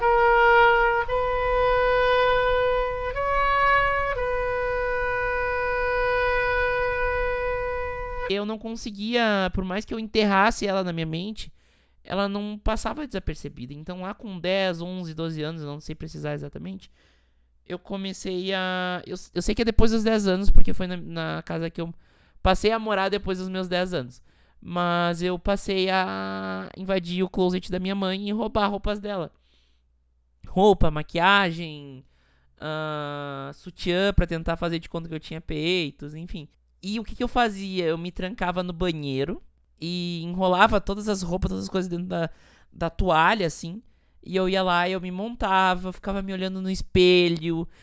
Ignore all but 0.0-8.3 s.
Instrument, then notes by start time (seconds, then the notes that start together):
oboe
0.00 A#4
1.08 B4
3.14 C#5
4.16 B4